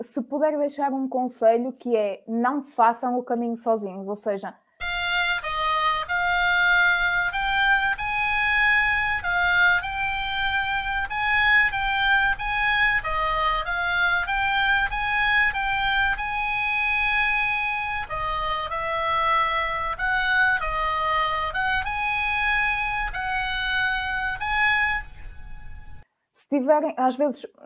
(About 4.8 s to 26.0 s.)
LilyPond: \new Staff \with { instrumentName = "oboe" } { \time 4/4 \tempo 4 = 95 f''4 dis''4 f''2 | g''4 gis''2 f''4 | g''2 gis''4 g''4 | gis''4 dis''4 f''4 g''4 |
gis''4 g''4 gis''2~ | gis''4 dis''4 e''2 | fis''4 dis''4. fis''8 gis''4~ | gis''4 fis''2 gis''4 | }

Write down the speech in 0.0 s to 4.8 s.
Se puder deixar um conselho que é não façam o caminho sozinhos, ou seja,